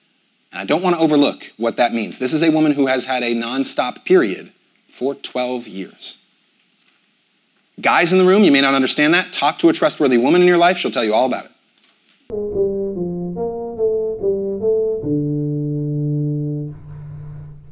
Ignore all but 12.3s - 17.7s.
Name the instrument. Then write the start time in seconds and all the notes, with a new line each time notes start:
tuba
12.30 G#3
12.54 G3
12.95 F3
13.36 A#3
13.76 A3
14.21 G3
14.60 A3
15.03 D3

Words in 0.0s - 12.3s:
And I don't want to overlook what that means. This is a woman who has had a nonstop period for 12 years. Guys in the room, you may not understand that. Talk to a trustworthy woman in your life, she'll tell you all about it.